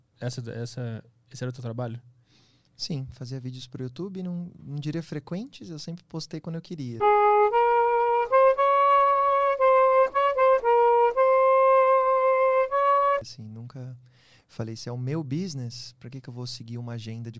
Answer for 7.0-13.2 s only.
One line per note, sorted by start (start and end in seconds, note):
7.00 7.50 G#4
7.50 8.28 A#4
8.30 8.55 C5
8.55 9.58 C#5
9.58 10.09 C5
10.12 10.35 C#5
10.35 10.60 C5
10.62 11.13 A#4
11.14 12.68 C5
12.68 13.20 C#5